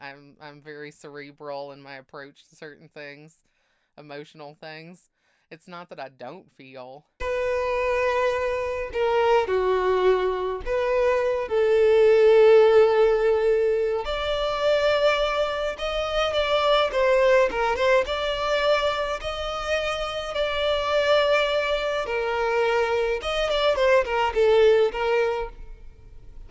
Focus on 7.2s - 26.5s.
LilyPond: \new Staff \with { instrumentName = "violin" } { \time 4/4 \tempo 4 = 105 b'2. ais'4 | fis'2 b'4. a'8~ | a'1 | d''2. dis''4 |
d''4 c''4 ais'8 c''8 d''4~ | d''4 dis''2 d''4~ | d''2 ais'2 | dis''8 d''8 c''8 ais'8 a'4 ais'4 | }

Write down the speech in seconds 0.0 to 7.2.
I'm I'm very cerebral in my approach to certain things, emotional things. It's not that I don't feel.